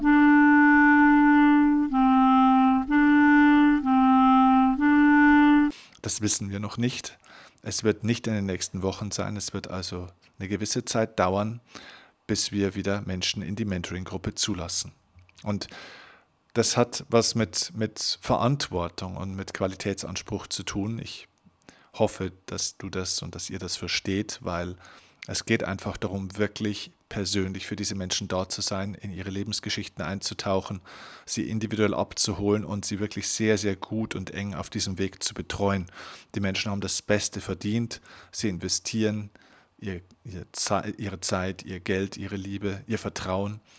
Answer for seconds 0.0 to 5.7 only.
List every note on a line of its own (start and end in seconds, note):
0.00 1.89 D4
1.89 2.84 C4
2.87 3.81 D4
3.81 4.77 C4
4.77 5.71 D4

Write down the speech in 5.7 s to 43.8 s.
Das wissen wir noch nicht. Es wird nicht in den nächsten Wochen sein. Es wird also eine gewisse Zeit dauern, bis wir wieder Menschen in die Mentoring-Gruppe zulassen. Und das hat was mit, mit Verantwortung und mit Qualitätsanspruch zu tun. Ich hoffe, dass du das und dass ihr das versteht, weil es geht einfach darum, wirklich persönlich für diese Menschen da zu sein, in ihre Lebensgeschichten einzutauchen, sie individuell abzuholen und sie wirklich sehr, sehr gut und eng auf diesem Weg zu betreuen. Die Menschen haben das Beste verdient, sie investieren ihr, ihr ihre Zeit, ihr Geld, ihre Liebe, ihr Vertrauen